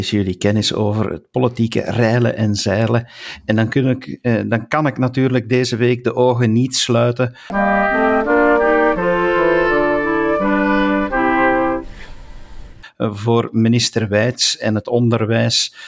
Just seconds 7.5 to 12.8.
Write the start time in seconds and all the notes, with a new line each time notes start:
7.50 G3 A#3 G4 D#5
7.89 A3 C4
8.24 A#3 D4 F4 D5
8.59 D#4 G4
8.94 F3 F4 A4 C5
9.35 E3
9.69 D3 D5
10.01 E4
10.38 G3 D4 B4
11.10 C3 E4 G4 C5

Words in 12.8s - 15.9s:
uh, voor minister Wijts en het onderwijs.